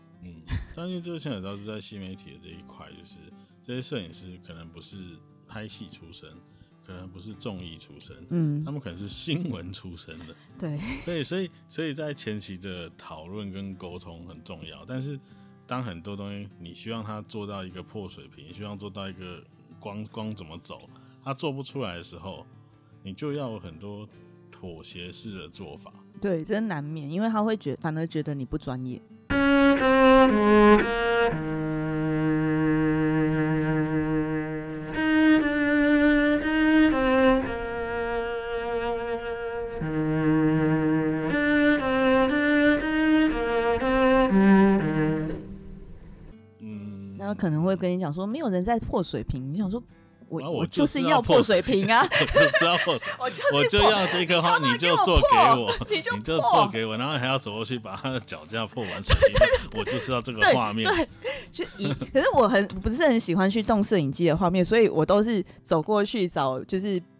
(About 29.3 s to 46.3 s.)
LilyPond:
\new Staff \with { instrumentName = "cello" } { \time 4/4 \tempo 4 = 120 cis'4 c'4 gis4 ais4 | dis1~ | dis2.~ dis16 dis'8.~ | dis'16 d'2 dis'4 c'8.~ |
c'16 ais2.~ ais8.~ | ais4 dis2. | d'4 c'4 d'4 dis'4 | ais4 c'4 g4 dis4 | }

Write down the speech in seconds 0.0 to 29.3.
嗯，但是这个现在倒是在新媒体的这一块，就是。这些摄影师可能不是拍戏出身，可能不是综艺出身，嗯，他们可能是新闻出身的，对，对，所以，所以在前期的讨论跟沟通很重要。但是，当很多东西你希望他做到一个破水平，希望做到一个光光怎么走，他做不出来的时候，你就要有很多妥协式的做法。对，这难免，因为他会觉反而觉得你不专业，